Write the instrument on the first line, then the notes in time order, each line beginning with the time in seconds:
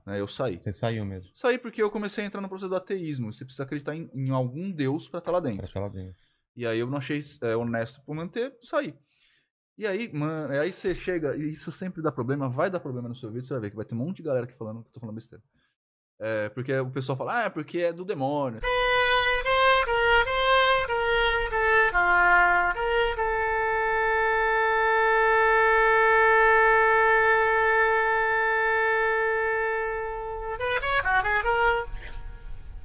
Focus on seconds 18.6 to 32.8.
oboe
18.62 B4
19.44 C5
19.86 A#4
20.25 C5
20.88 A#4
21.51 A4
21.92 F4
22.75 A#4
23.16 A4
30.59 B4
30.81 C#5
31.03 F#4
31.23 G#4
31.44 A#4